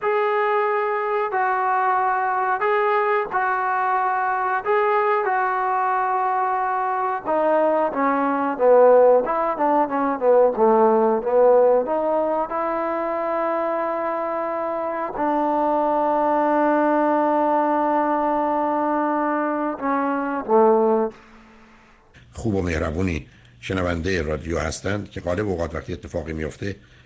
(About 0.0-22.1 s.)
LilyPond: \new Staff \with { instrumentName = "trombone" } { \time 4/4 \tempo 4 = 91 gis'2 fis'2 | gis'4 fis'2 gis'4 | fis'2. dis'4 | cis'4 b4 e'8 d'8 cis'8 b8 |
a4 b4 dis'4 e'4~ | e'2. d'4~ | d'1~ | d'2 cis'4 a4 | }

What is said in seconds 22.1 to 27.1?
خوب و مهربونی شنونده رادیو هستند که غالب اوقات وقتی اتفاقی میفته